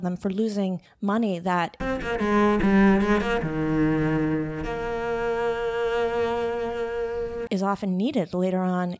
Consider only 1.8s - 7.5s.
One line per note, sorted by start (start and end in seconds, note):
1.80 2.00 C4
2.01 2.19 A#3
2.19 2.59 G#3
2.62 3.01 G3
3.01 3.20 G#3
3.20 3.41 A#3
3.42 4.64 D#3
4.64 7.47 A#3